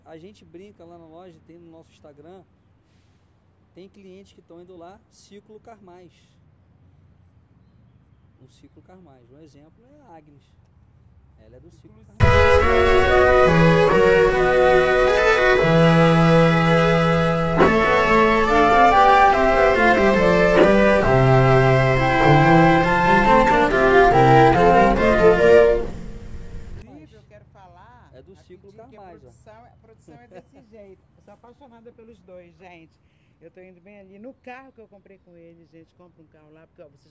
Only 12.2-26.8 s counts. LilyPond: <<
  \new Staff \with { instrumentName = "flute" } { \time 4/4 \tempo 4 = 141 e''2 dis''4 cis''4~ | cis''4 dis''2. | e''1~ | e''2~ e''8. f''4 g''16~ |
g''8. e''4 f''8 e''8 d''4~ d''16~ | d''8. e''2~ e''16 g''4~ | g''4 a''2 e''8 f''8 | g''4 f''4 dis''4 d''4 | }
  \new Staff \with { instrumentName = "viola" } { \time 4/4 b'4 cis''4. b'4. | ais'4 b'2.~ | b'1~ | b'8. cis''2 d''4~ d''16~ |
d''8. c''2. b'16~ | b'8. c''2.~ c''16~ | c''2. g'4 | ais'4 a'8 ais'8 c''8 a'8 ais'4 | }
  \new Staff \with { instrumentName = "cello" } { \time 4/4 gis'4 fis'2 gis'4 | fis'2~ fis'8. gis'16 a'8 fis'8 | gis'1~ | gis'8. a'2. g'16~ |
g'4.~ g'16 f'8 g'8 a'4 g'16~ | g'2. e'4~ | e'4 f'4 c'8 d'8 f'4 | e'4 c'4 f'2 | }
  \new Staff \with { instrumentName = "double bass" } { \time 4/4 gis4 ais4 b4 e4 | fis4 b2. | e1~ | e8. a8 b8 a4 d'8 c'8 b16~ |
b8. c'8 b8 a8 g8 f4 g16~ | g8. c2~ c8. d8 | e4 f8 g8 a8 ais8 c'4 | c4 f8 g8 a8 f8 ais4 | }
>>